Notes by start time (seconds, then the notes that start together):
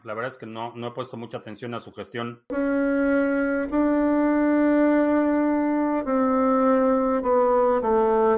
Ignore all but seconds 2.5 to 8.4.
2.50 C#4
3.70 D4
6.05 C4
7.22 B3
7.81 A3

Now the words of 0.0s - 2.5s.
la verdad es que no, no he puesto mucha atención a su gestión